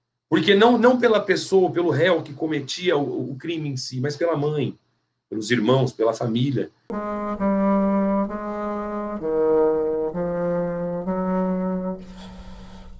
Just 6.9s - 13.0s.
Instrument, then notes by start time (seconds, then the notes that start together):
bassoon
6.90 G#3
7.38 G3
8.27 G#3
9.20 D#3
10.13 F3
11.05 F#3